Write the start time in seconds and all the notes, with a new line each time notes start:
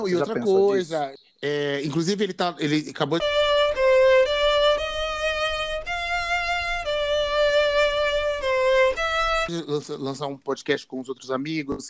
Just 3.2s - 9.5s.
3.20 D5
3.75 C5
4.25 D5
4.77 D#5
5.86 F5
6.85 D5
8.41 C5
8.96 E5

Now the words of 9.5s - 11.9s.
de lança- lançar um podcast com os outros amigos,